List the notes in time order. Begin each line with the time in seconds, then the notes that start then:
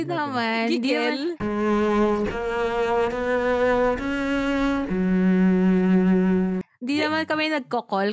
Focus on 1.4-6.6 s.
1.40 G#3
2.30 A#3
3.11 B3
3.98 C#4
4.89 F#3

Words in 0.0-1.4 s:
naman. Hindi naman.